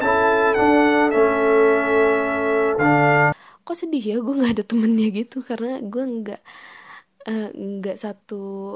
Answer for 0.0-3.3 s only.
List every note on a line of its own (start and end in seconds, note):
0.00 0.57 C#4
0.00 0.56 E4
0.00 3.32 A4
0.00 0.54 A5
0.54 1.11 D4
0.54 1.14 D4
0.54 1.09 F#5
1.10 2.78 A3
1.10 2.78 C#4
1.10 2.77 E5
2.78 3.32 D3
2.78 3.32 D4
2.78 3.32 F5